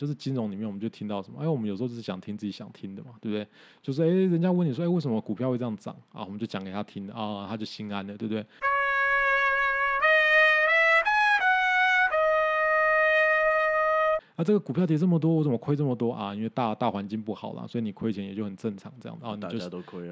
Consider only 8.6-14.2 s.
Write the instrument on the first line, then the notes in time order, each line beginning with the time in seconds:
trumpet
8.62 C#5
10.00 D#5
10.67 E5
11.05 G#5
11.40 F#5
12.10 D#5